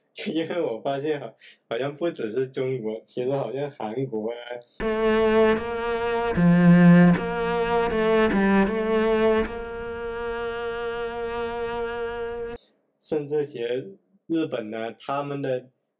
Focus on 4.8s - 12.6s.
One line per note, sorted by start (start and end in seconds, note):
4.80 5.57 A3
5.57 6.35 A#3
6.35 7.13 F3
7.17 7.91 A#3
7.91 8.30 A3
8.32 8.67 G3
8.67 9.45 A3
9.45 12.56 A#3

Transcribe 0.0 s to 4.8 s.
因为我发现好好像不只是中国，其实好像韩国啊，